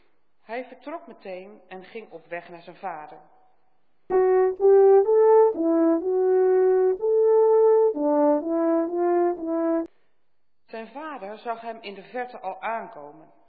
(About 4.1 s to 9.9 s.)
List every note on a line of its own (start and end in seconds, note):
4.10 4.55 F#4
4.59 5.04 G4
5.04 5.52 A4
5.54 6.00 E4
6.00 6.96 F#4
6.99 7.94 A4
7.94 8.41 D4
8.41 8.88 E4
8.88 9.36 F4
9.37 9.85 E4